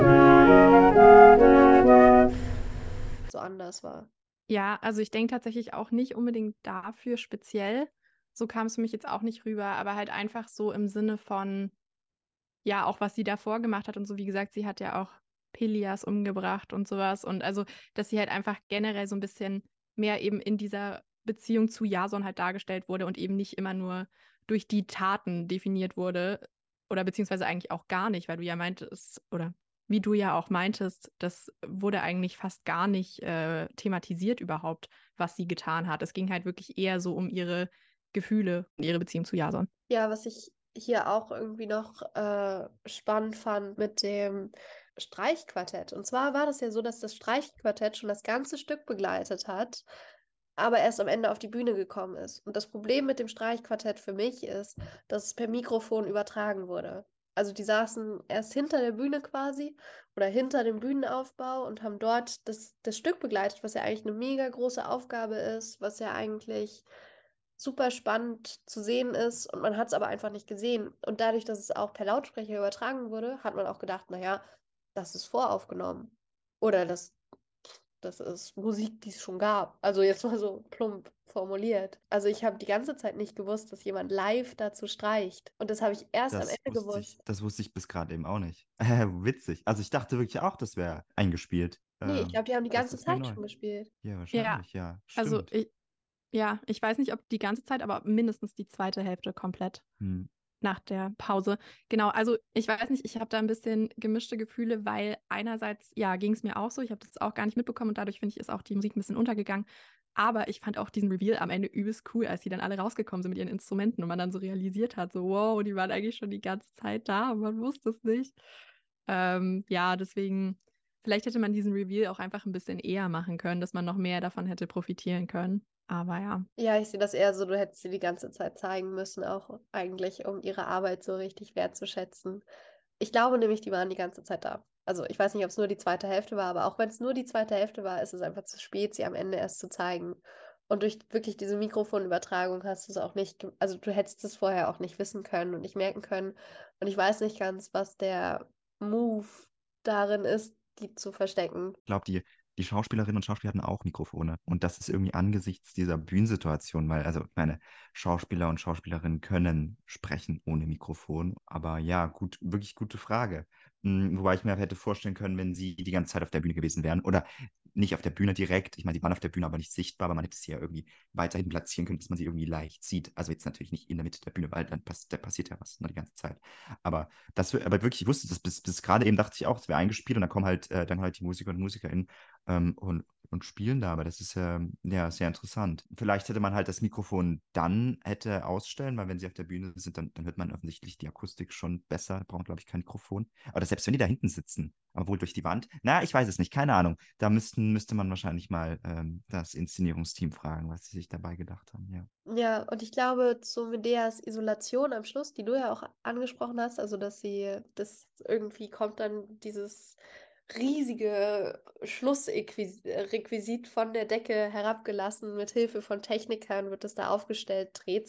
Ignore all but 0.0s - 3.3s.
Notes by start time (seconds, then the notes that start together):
0.00 C#3 C#4 F4 C#5
0.45 F#3 A#4 D#5
0.71 F5
0.79 F#5
0.90 G#3 B3 G#4 F5
1.36 A#3 C#4 F#4 C#5
1.82 B3 D#5